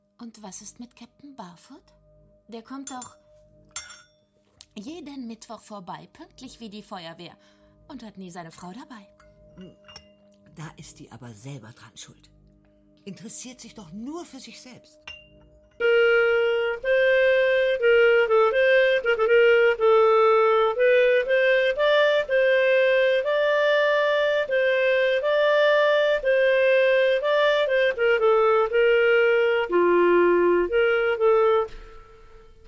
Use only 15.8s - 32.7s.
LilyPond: \new Staff \with { instrumentName = "clarinet" } { \time 4/4 \tempo 4 = 121 ais'2 c''2 | ais'4 a'8 c''4 ais'16 a'16 ais'4 | a'2 b'4 c''4 | d''4 c''2 d''4~ |
d''4. c''4. d''4~ | d''4 c''2 d''4 | c''8 ais'8 a'4 ais'2 | f'2 ais'4 a'4 | }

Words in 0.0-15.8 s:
Und was ist mit Captain Barfoot? Der kommt doch jeden Mittwoch vorbei, pünktlich wie die Feuerwehr, und hat nie seine Frau dabei. Da ist die aber selber dran schuld. Interessiert sich doch nur für sich selbst.